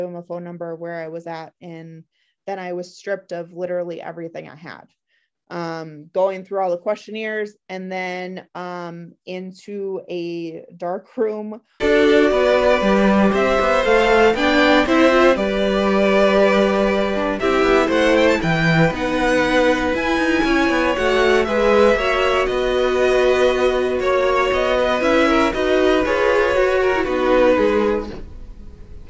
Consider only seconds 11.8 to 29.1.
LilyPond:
<<
  \new Staff \with { instrumentName = "violin" } { \time 4/4 \tempo 4 = 118 d''2. e''4 | f''4 g''4 e''4 d''4~ | d''2. e''4 | fis''8 g''16 a''16 g''4 fis''2 |
gis''2 fis''4 e''4~ | e''4 dis''2. | cis''4 dis''4 e''4 dis''4 | cis''2 b'2 | }
  \new Staff \with { instrumentName = "violin" } { \time 4/4 a'4 b'2 c''4~ | c''4 d''4 c''4 b'4~ | b'2. g'4 | c''4 b'2.~ |
b'4 cis''2 b'4 | cis''4 b'2. | cis''4. b'4 ais'8 b'4~ | b'4. ais'8 fis'4 gis'4 | }
  \new Staff \with { instrumentName = "viola" } { \time 4/4 fis'2 g'2 | a'4 d'4 e'8 f'8 g'4~ | g'2~ g'8 d'8 e'4~ | e'2 dis'2 |
e'2 fis'4 gis'4 | fis'1~ | fis'2 e'4 fis'4 | gis'4 fis'8. e'16 dis'2 | }
  \new Staff \with { instrumentName = "cello" } { \time 4/4 d'4 b4 g4 c'8 b8 | a4 b4 c'4 g4~ | g2. c'8 b8 | a4 e4 b2 |
e'8 dis'8 cis'8 b8 a4 gis4 | ais4 b2. | ais4 b4 cis'4 dis'4 | f'4 fis'4 b4 gis4 | }
>>